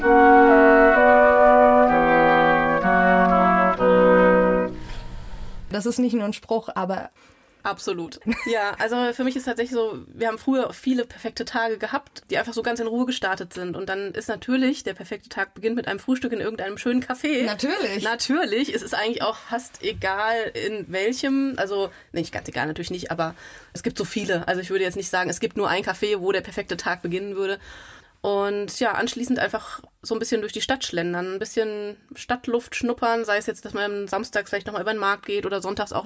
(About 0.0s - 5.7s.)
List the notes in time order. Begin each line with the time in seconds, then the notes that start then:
0.00 A#3 C#4 F#4 F#5
0.49 E5
0.93 B3 D5
1.87 E3 G4 C#5
2.79 F#3 A#3 F#4
3.29 E4
3.75 B2 F#3 D#4 B4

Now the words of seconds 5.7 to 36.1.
Das ist nicht nur ein Spruch, aber Absolut. Ja, also für mich ist tatsächlich so, wir haben früher viele perfekte Tage gehabt, die einfach so ganz in Ruhe gestartet sind. Und dann ist natürlich, der perfekte Tag beginnt mit einem Frühstück in irgendeinem schönen Café. Natürlich. Natürlich. Es ist eigentlich auch fast egal, in welchem, also nicht ganz egal, natürlich nicht, aber es gibt so viele. Also ich würde jetzt nicht sagen, es gibt nur ein Café, wo der perfekte Tag beginnen würde. Und ja, anschließend einfach so ein bisschen durch die Stadt schlendern, ein bisschen Stadtluft schnuppern, sei es jetzt, dass man samstags vielleicht nochmal über den Markt geht oder sonntags auch,